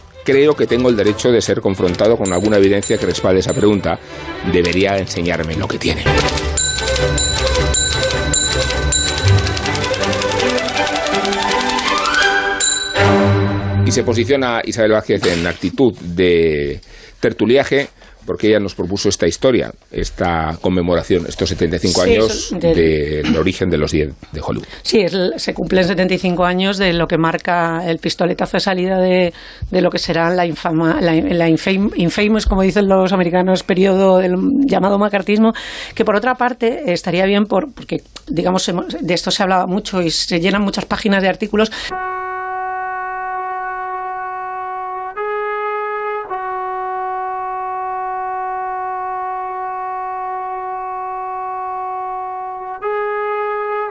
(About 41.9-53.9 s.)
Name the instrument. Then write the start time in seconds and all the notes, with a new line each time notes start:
trombone
41.90 F#4
45.16 G#4
46.28 F#4
52.81 G#4